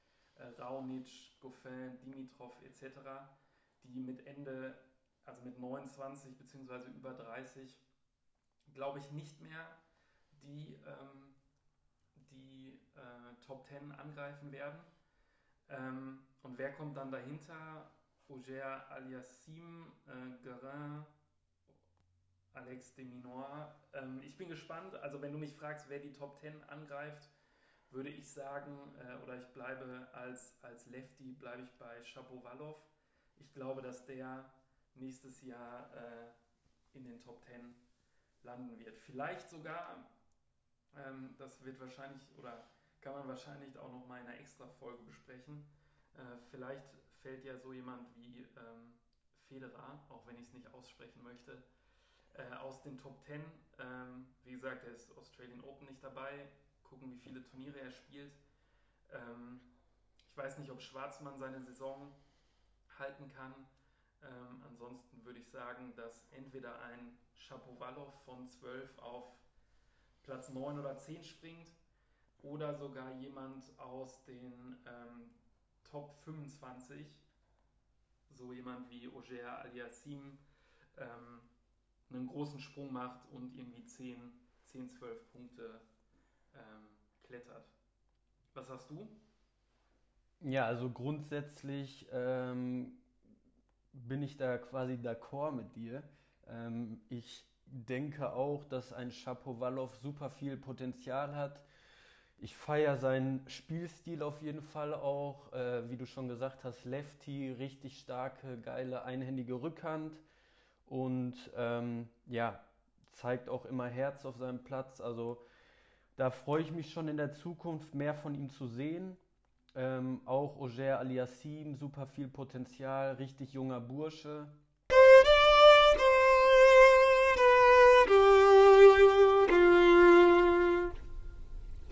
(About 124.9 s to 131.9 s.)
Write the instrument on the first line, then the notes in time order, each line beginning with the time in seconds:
violin
124.90 C5
125.24 D5
125.98 C5
127.36 B4
128.07 G4
129.49 F4